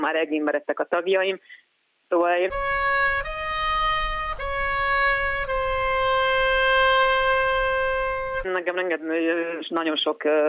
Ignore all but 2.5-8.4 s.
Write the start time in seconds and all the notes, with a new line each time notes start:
2.50 C#5
3.24 D#5
4.38 C#5
5.47 C5